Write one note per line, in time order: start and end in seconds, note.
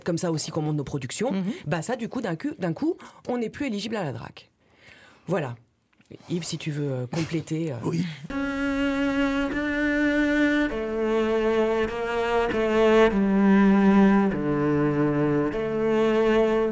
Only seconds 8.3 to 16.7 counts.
8.30 9.50 C#4
9.52 10.69 D4
10.69 11.88 A3
11.88 12.48 A#3
12.52 13.11 A3
13.11 14.31 G3
14.32 15.52 D3
15.52 16.72 A3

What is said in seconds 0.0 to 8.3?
comme ça aussi qu'on monte nos productions, Mhm. bah ça, du coup, d'un coup, on n'est plus éligible à la DRAC. Voilà. Yves, si tu veux compléter. euh, Oui,